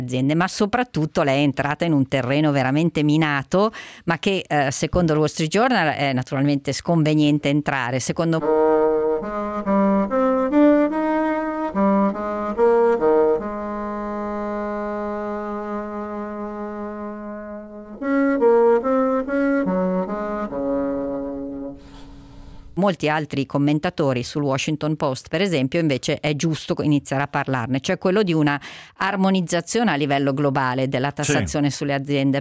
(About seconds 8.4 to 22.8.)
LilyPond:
\new Staff \with { instrumentName = "bassoon" } { \time 4/4 \tempo 4 = 144 dis2 gis4 g4 | c'4 d'4 dis'2 | g4 gis4 ais4 dis4 | gis1~ |
gis1~ | gis2. cis'4 | ais4 c'4 cis'4 fis4 | gis4 cis2. | }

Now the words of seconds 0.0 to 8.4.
aziende, ma soprattutto lei è entrata in un terreno veramente minato, ma che eh, secondo il Wall Street Journal è naturalmente sconveniente entrare, secondo